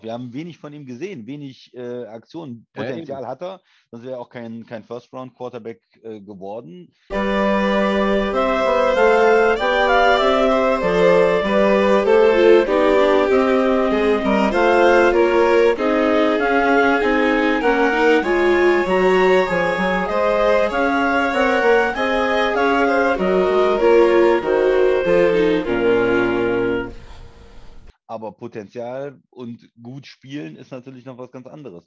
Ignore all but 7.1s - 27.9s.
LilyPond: <<
  \new Staff \with { instrumentName = "clarinet" } { \time 4/4 \tempo 4 = 97 d''2 e''4 f''4 | g''8 f''8 e''4 d''2 | c''4 d''4 dis''2 | f''4 cis''4 dis''4 f''4 |
gis''4 fis''4 gis''4 ais''4 | gis''4 dis''4 f''4 fis''4 | gis''4 f''4 dis''4 cis''4 | c''2 ais'2 | }
  \new Staff \with { instrumentName = "violin" } { \time 4/4 b'2 c''2 | d''4. c''4. b'4 | a'4 g'2 gis'8 ais'8 | c''4 ais'4 gis'2~ |
gis'4 ais'4 cis''2~ | cis''4 c''4 cis''2 | dis''4 cis''8 c''8 ais'2~ | ais'4 a'4 f'2 | }
  \new Staff \with { instrumentName = "viola" } { \time 4/4 g'2. a'4 | g'2 a'4 g'4~ | g'8 f'8 dis'8 d'8 c'2 | f'2 dis'4 cis'4 |
dis'4 cis'8 dis'8 f'4 fis'4 | gis'2. ais'4 | gis'2 fis'4 f'4 | fis'4 f'8 dis'8 cis'2 | }
  \new Staff \with { instrumentName = "bassoon" } { \time 4/4 g2 c'8 b8 a4 | b4 c'4 f4 g4 | a4 b4 c'4 gis8 g8 | a4 ais4 c'4 cis'4 |
c'4 ais4 gis4 fis4 | f8 fis8 gis4 cis'4 c'8 ais8 | c'4 cis'4 fis8 gis8 ais4 | dis4 f4 ais,2 | }
>>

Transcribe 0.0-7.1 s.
Wir haben wenig von ihm gesehen, wenig äh, Aktionen. Potenzial ja, hat er, sonst wäre er auch kein, kein First-Round-Quarterback äh, geworden.